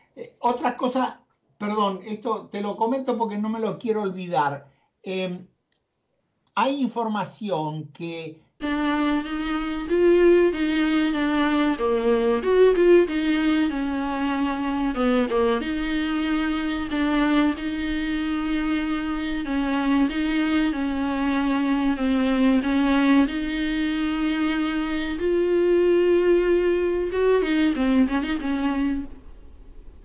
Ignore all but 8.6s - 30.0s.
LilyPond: \new Staff \with { instrumentName = "viola" } { \time 4/4 \tempo 4 = 94 d'4 dis'4 f'4 dis'4 | d'4 ais4 fis'8 f'8 dis'4 | cis'2 b8 ais8 dis'4~ | dis'4 d'4 dis'2~ |
dis'4 cis'4 dis'4 cis'4~ | cis'4 c'4 cis'4 dis'4~ | dis'2 f'2~ | f'4 fis'8 dis'8 c'8 cis'16 dis'16 cis'4 | }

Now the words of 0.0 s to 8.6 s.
Eh, otra cosa, perdón, esto te lo comento porque no me lo quiero olvidar. Em, hay información que